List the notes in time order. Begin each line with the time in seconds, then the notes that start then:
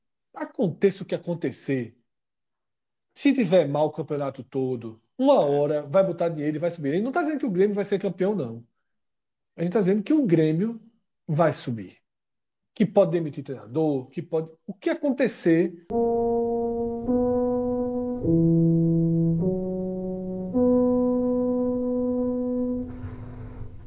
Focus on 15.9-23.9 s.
15.90 A#3
17.06 B3
18.23 E3
19.40 F#3
20.53 B3